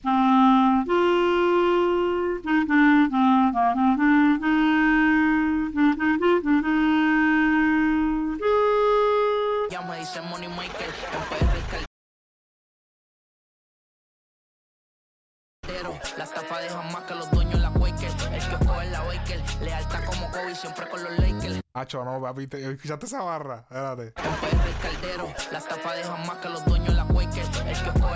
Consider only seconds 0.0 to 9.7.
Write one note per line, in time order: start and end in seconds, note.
0.04 0.85 C4
0.85 2.40 F4
2.43 2.66 D#4
2.66 3.09 D4
3.09 3.53 C4
3.53 3.74 A#3
3.74 3.96 C4
3.96 4.39 D4
4.39 5.71 D#4
5.72 5.94 D4
5.96 6.18 D#4
6.19 6.41 F4
6.41 6.61 D4
6.61 8.38 D#4
8.39 9.69 G#4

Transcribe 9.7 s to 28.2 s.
ya me dicen money maker, en PR el caldero, las tapas dejan más que los dueños la Quaker, el kiosco es la Baker, lealtad como Kobe siempre con los Lakers, Hacho, no, papi, te- ¿escuchaste esa barra? Espérate. en PR el caldero, las tapas dejan más que los dueños la Quaker, el kiosco